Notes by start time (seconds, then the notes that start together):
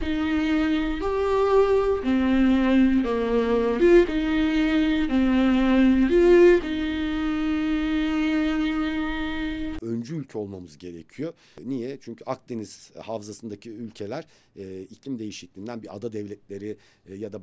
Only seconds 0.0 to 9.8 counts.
0.01 D#4
1.00 G4
2.03 C4
3.04 A#3
3.80 F4
4.07 D#4
5.08 C4
6.09 F4
6.62 D#4